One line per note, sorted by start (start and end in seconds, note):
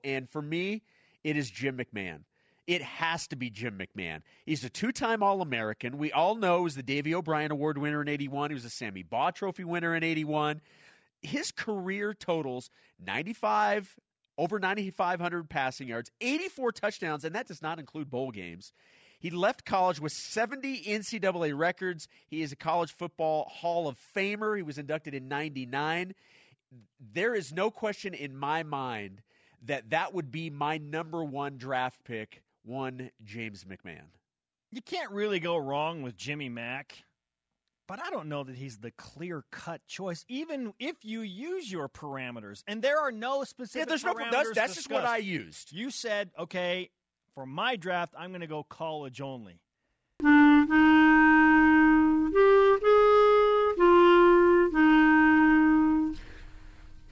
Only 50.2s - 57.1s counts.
50.20 50.66 D4
50.66 52.31 D#4
52.31 52.79 G4
52.81 53.75 G#4
53.76 54.70 F4
54.70 56.12 D#4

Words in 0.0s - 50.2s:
And for me, it is Jim McMahon. It has to be Jim McMahon. He's a two time All American. We all know he was the Davy O'Brien Award winner in 81. He was a Sammy Baugh Trophy winner in 81. His career totals 95 over 9,500 passing yards, 84 touchdowns, and that does not include bowl games. He left college with 70 NCAA records. He is a college football Hall of Famer. He was inducted in 99. There is no question in my mind that that would be my number one draft pick, one James McMahon. You can't really go wrong with Jimmy Mack, but I don't know that he's the clear cut choice, even if you use your parameters. And there are no specific Yeah, there's no. parameters That's, that's just what. I used. You said, okay, for my draft, I'm going to go college only.